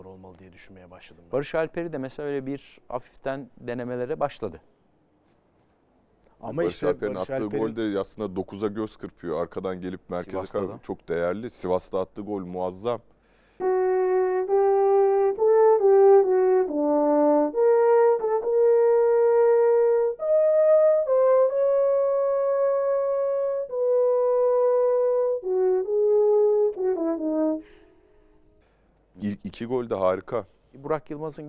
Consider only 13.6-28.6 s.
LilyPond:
\new Staff \with { instrumentName = "horn" } { \time 4/4 \tempo 4 = 137 fis'2 g'2 | a'4 g'4 fis'4 d'4~ | d'4 ais'4. a'8 ais'4~ | ais'2. dis''4~ |
dis''4 c''4 cis''2~ | cis''2. b'4~ | b'2. fis'4 | gis'2 fis'8 e'8 dis'4 | }